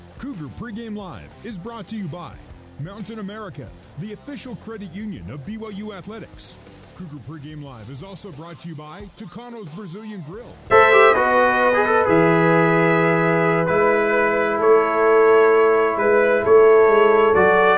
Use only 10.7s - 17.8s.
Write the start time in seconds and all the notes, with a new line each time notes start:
10.70 A3 A4 C5 E5
10.92 G4
11.13 B3 F#4 B4 D#5
11.74 G#4
11.86 A4
12.05 E3 G#4 E5
13.66 G#3 E4 B4
14.57 A3 A4 C#5
15.97 G#3 B4
16.42 A3 A4 C#5
16.87 G#3
17.34 F#3 F#4 D5